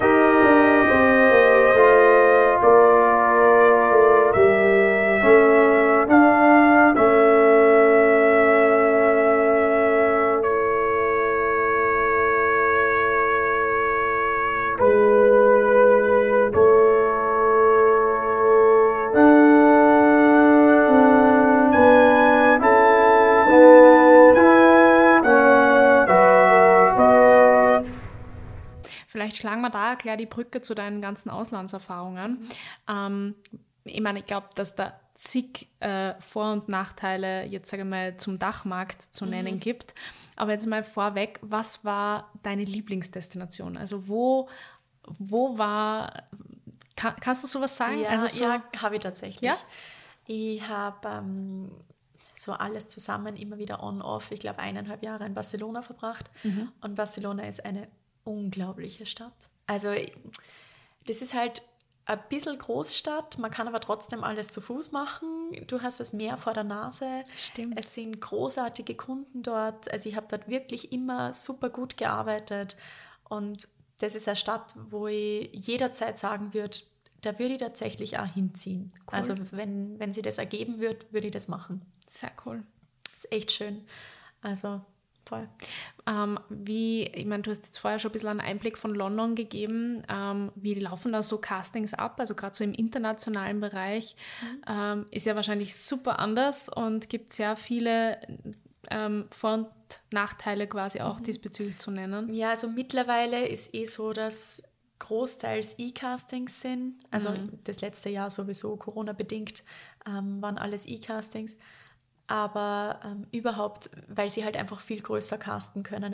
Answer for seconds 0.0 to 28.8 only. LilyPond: <<
  \new Staff \with { instrumentName = "trumpet" } { \time 4/4 \tempo 4 = 69 dis''2. d''4~ | d''4 e''2 f''4 | e''1 | cis''1~ |
cis''4 b'2 cis''4~ | cis''2 fis''2~ | fis''4 gis''4 a''2 | gis''4 fis''4 e''4 dis''4 | }
  \new Staff \with { instrumentName = "horn" } { \time 4/4 ais'4 c''2 ais'4~ | ais'2 a'2~ | a'1~ | a'1~ |
a'4 b'2 a'4~ | a'1~ | a'4 b'4 a'4 b'4~ | b'4 cis''4 b'8 ais'8 b'4 | }
  \new Staff \with { instrumentName = "trombone" } { \time 4/4 g'2 f'2~ | f'4 g'4 cis'4 d'4 | cis'1 | e'1~ |
e'1~ | e'2 d'2~ | d'2 e'4 b4 | e'4 cis'4 fis'2 | }
  \new Staff \with { instrumentName = "tuba" } { \time 4/4 dis'8 d'8 c'8 ais8 a4 ais4~ | ais8 a8 g4 a4 d'4 | a1~ | a1~ |
a4 gis2 a4~ | a2 d'2 | c'4 b4 cis'4 dis'4 | e'4 ais4 fis4 b4 | }
>>